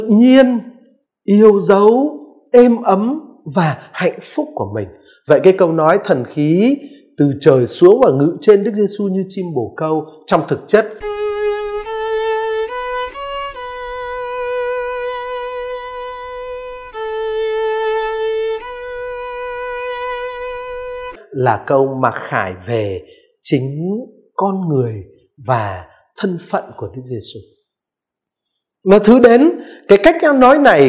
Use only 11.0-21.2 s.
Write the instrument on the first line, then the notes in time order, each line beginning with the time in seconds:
violin
11.01 G#4
11.85 A4
12.68 B4
13.13 C#5
13.54 B4
16.92 A4
18.60 B4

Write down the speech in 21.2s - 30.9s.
là câu mà khải về chính con người và thân phận của Đức Giêsu. Mà thứ đến, cái cách nói này